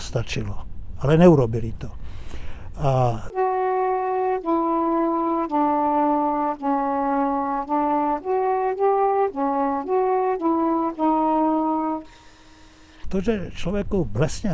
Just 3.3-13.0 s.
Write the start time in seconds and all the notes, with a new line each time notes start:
3.30 F#4
4.40 E4
5.47 D4
6.56 C#4
7.65 D4
8.20 F#4
8.74 G4
9.30 C#4
9.84 F#4
10.37 E4
10.94 D#4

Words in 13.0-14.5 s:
to, že človeku blesne